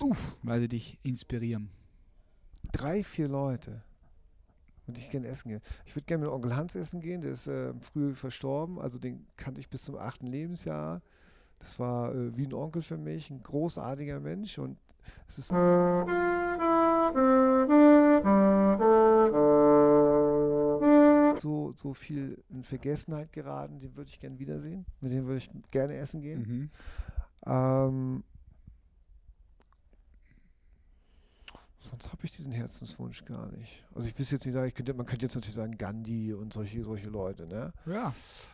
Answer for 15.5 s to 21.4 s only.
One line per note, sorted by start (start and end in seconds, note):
15.50 16.05 F3
16.06 16.58 F4
16.58 17.12 E4
17.13 17.67 C4
17.67 18.21 D4
18.23 18.78 G3
18.78 19.30 A3
19.30 20.79 D3
20.79 21.34 D4